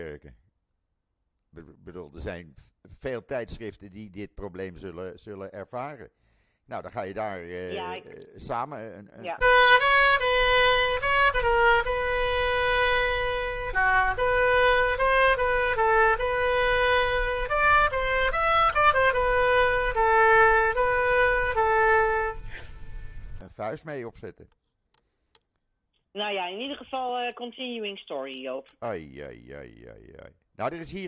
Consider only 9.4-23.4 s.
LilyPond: \new Staff \with { instrumentName = "oboe" } { \time 4/4 \tempo 4 = 148 b'4 cis''4 b'2 | cis''8. b'16 ais'4 b'2~ | b'2~ b'8. fis'4 b'16~ | b'4.~ b'16 c''4 b'4 a'16~ |
a'8. b'2.~ b'16 | d''4 c''4 e''4 d''8 c''8 | b'2 a'2 | b'2 a'2 | }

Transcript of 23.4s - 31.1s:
een vuist mee opzetten. Nou ja, in ieder geval eh, continuing story, Joop. Ai, ai, ai, ai, ai. Nou, er is hier Ja.